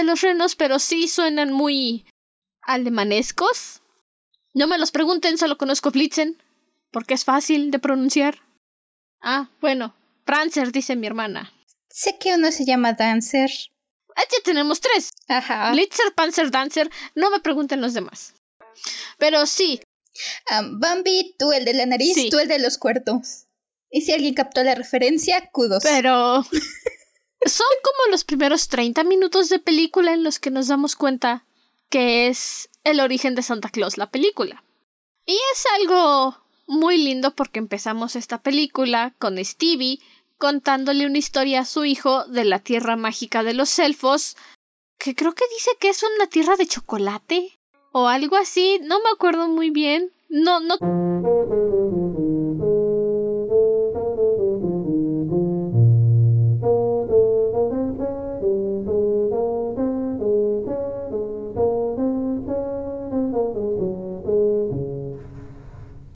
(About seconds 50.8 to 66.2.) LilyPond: \new Staff \with { instrumentName = "tuba" } { \time 4/4 \tempo 4 = 134 f4 ais8 gis8 g8 f8 dis4 | gis2 a4 ais8 a8 | g8 f8 dis4 f4 ais,4~ | ais,4 ais4 a4 ais8 c'8 |
cis'4 g4 gis4 ais4 | c'4 gis4 cis'4 gis4 | ais4 c'4 cis'4. c'8 | ais8 gis8 fis4 gis4 cis4 | }